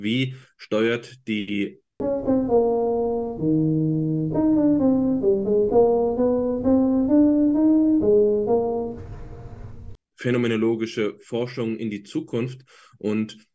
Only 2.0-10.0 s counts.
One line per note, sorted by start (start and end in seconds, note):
2.00 2.23 C#4
2.26 2.48 C4
2.48 3.38 A#3
3.38 4.30 D#3
4.33 4.56 D#4
4.56 4.79 D4
4.79 5.21 C4
5.21 5.44 G3
5.44 5.68 G#3
5.71 6.16 A#3
6.16 6.63 B3
6.63 7.08 C4
7.08 7.54 D4
7.54 8.00 D#4
8.01 8.47 G#3
8.47 8.93 A#3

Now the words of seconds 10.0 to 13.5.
phänomenologische Forschung in die Zukunft? Und